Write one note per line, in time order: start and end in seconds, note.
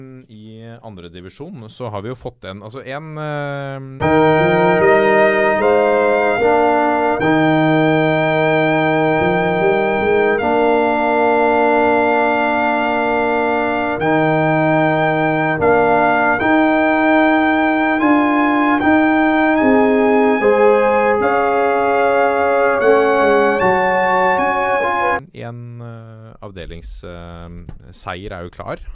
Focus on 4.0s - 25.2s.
4.00 4.39 D#3
4.00 6.40 D#4
4.00 5.59 A#4
4.00 4.81 G5
4.39 4.79 F3
4.79 5.57 G3
4.79 5.61 D#5
5.57 6.37 G#3
5.57 6.39 C5
5.57 7.20 F5
6.38 7.18 A#3
6.38 7.21 D4
6.38 19.59 A#4
7.19 9.19 D#3
7.19 10.40 D#4
7.19 10.38 G5
9.20 9.60 F3
9.60 10.00 G3
10.00 10.40 G#3
10.38 13.98 A#3
10.38 14.00 D4
10.38 13.98 F5
13.98 15.58 D#3
13.98 15.58 D#4
13.98 15.59 G5
15.58 16.39 A#3
15.58 16.38 D4
15.58 16.39 F5
16.39 17.99 D#4
16.39 18.01 D#4
16.39 17.99 G5
17.99 18.81 D4
17.99 18.79 F4
17.99 18.79 G#5
18.80 20.41 D#4
18.80 19.61 D#4
18.80 19.56 G5
19.56 20.40 C4
19.56 20.39 G#4
19.56 21.16 G#5
20.40 21.20 G#3
20.40 22.81 G#4
20.40 21.20 C5
21.20 22.80 C#4
21.20 25.01 C#5
21.20 22.80 F5
22.80 23.20 A3
22.80 23.60 C#4
22.80 23.59 F#5
23.20 23.60 G#3
23.59 24.38 F#3
23.59 24.80 F#4
23.59 24.38 A5
24.38 25.18 C#4
24.38 25.18 G#5
24.82 25.19 F4
25.01 25.19 B4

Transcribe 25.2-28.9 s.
en uh, avdelingsseier er jo klar.